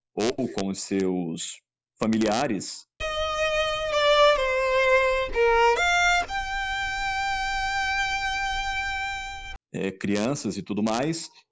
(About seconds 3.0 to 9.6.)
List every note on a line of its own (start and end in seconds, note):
3.00 3.92 D#5
3.92 4.36 D5
4.36 5.29 C5
5.34 5.76 A#4
5.76 6.22 F5
6.28 9.54 G5